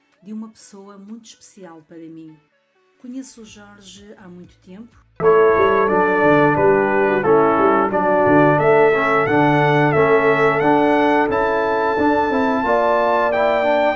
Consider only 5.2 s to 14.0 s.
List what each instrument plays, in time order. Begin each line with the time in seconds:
5.20 tuba A3, trombone E4, horn A4, trumpet C#5
5.57 tuba G3
5.88 tuba F#3, trombone D4, trumpet D5
6.22 tuba D3
6.56 tuba G3, horn G4, trumpet B4
7.08 horn F#4
7.23 tuba A3, trombone C#4, horn E4, trumpet A4
7.57 tuba G3
7.90 tuba F#3, trombone D4, horn F#4, trumpet D5
8.26 tuba D3
8.57 tuba A3, horn A4, trumpet E5
8.94 trombone C#4
9.26 tuba D3, trombone D4, trumpet F#5
9.92 tuba A3, trombone C#4, trumpet E5
10.59 tuba D4, trombone D4, trumpet F#5
11.29 tuba C#4, trombone E4, trumpet A5
11.97 tuba D4, trombone D4
12.29 tuba C4, trombone E4
12.63 tuba A#3, trombone F4, horn D5
13.32 trombone E4, trumpet G5
13.63 trombone D4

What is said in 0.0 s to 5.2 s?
de uma pessoa muito especial para mim. Conheço o Jorge há muito tempo